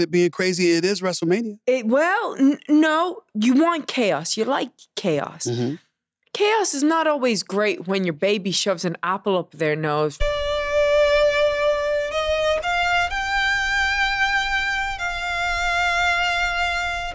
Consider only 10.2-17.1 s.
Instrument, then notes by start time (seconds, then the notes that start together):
violin
10.20 D5
12.11 D#5
12.62 F5
13.10 G5
14.98 F5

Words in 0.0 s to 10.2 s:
it being crazy? It is WrestleMania. It- well, n- no, you want chaos. You like chaos. Mhm. Chaos is not always great when your baby shoves an apple up their nose